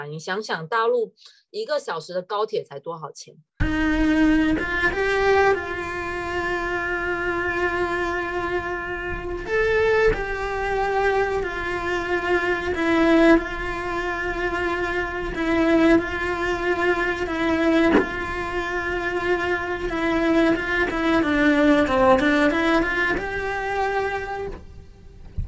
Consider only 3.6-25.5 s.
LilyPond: \new Staff \with { instrumentName = "cello" } { \time 4/4 \tempo 4 = 92 dis'4. f'8 g'4 f'4~ | f'1~ | f'4 a'4 g'2 | f'2 e'4 f'4~ |
f'2 e'4 f'4~ | f'4 e'4 f'2~ | f'4 e'4 f'8 e'8 d'4 | c'8 d'8 e'8 f'8 g'2 | }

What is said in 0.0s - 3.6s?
你想想，大陆一个小时的高铁才多少钱？